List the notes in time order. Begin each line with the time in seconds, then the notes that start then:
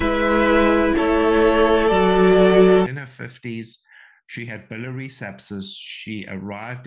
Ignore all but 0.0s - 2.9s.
0.00 G#3 E4 B4 E5
0.96 A3 A4 C#5
1.87 F#3 F#4 D5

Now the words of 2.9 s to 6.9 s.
in her 50s. She had biliary sepsis. She arrived